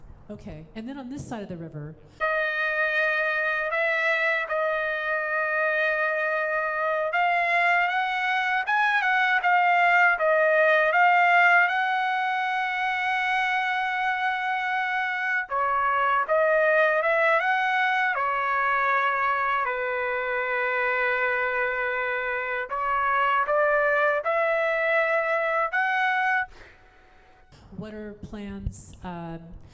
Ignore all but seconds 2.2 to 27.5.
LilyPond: \new Staff \with { instrumentName = "trumpet" } { \time 4/4 \tempo 4 = 79 dis''2 e''4 dis''4~ | dis''2~ dis''8 f''4 fis''8~ | fis''8 gis''8 fis''8 f''4 dis''4 f''8~ | f''8 fis''2.~ fis''8~ |
fis''4. cis''4 dis''4 e''8 | fis''4 cis''2 b'4~ | b'2. cis''4 | d''4 e''2 fis''4 | }